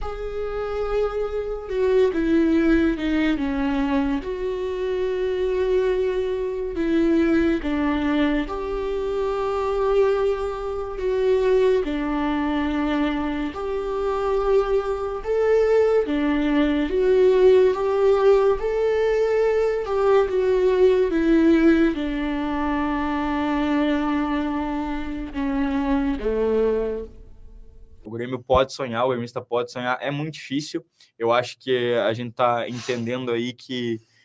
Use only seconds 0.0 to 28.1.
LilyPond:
\new Staff \with { instrumentName = "viola" } { \time 4/4 \tempo 4 = 71 gis'2 fis'8 e'4 dis'8 | cis'4 fis'2. | e'4 d'4 g'2~ | g'4 fis'4 d'2 |
g'2 a'4 d'4 | fis'4 g'4 a'4. g'8 | fis'4 e'4 d'2~ | d'2 cis'4 a4 | }